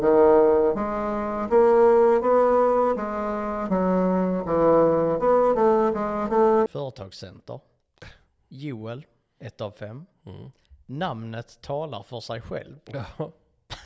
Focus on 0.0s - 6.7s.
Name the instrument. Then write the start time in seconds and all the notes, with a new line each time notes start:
bassoon
0.00 D#3
0.74 G#3
1.49 A#3
2.21 B3
2.95 G#3
3.69 F#3
4.45 E3
5.19 B3
5.55 A3
5.93 G#3
6.29 A3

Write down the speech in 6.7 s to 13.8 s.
Företagscenter. Joel, 1 av 5. Mm. Namnet talar för sig själv. Ja.